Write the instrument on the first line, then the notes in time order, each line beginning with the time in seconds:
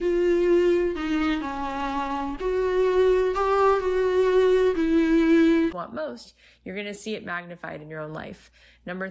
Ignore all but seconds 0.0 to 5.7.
viola
0.00 F4
0.95 D#4
1.41 C#4
2.40 F#4
3.34 G4
3.79 F#4
4.75 E4